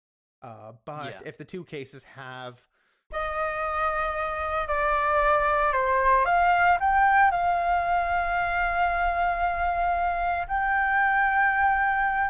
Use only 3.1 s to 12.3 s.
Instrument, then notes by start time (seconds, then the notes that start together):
flute
3.11 D#5
4.67 D5
5.72 C5
6.25 F5
6.80 G5
7.31 F5
10.47 G5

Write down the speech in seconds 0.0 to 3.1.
uh, but Yeah. if the two cases have,